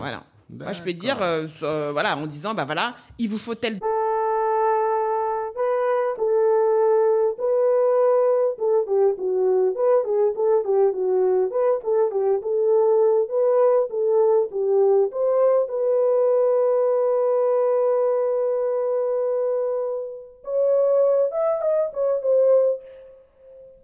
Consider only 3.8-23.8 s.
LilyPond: \new Staff \with { instrumentName = "horn" } { \time 4/4 \tempo 4 = 101 a'2. b'4 | a'2 b'2 | a'8 g'8 fis'4 b'8 gis'8 a'8 g'8 | fis'4 b'8 a'8 g'8 a'4. |
b'4 a'4 g'4 c''4 | b'1~ | b'1 | cis''4. e''8 dis''8 cis''8 c''4 | }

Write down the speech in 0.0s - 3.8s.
voilà. Moi, je peux dire, euh, euh, voilà, en disant, bah voilà, il vous faut tel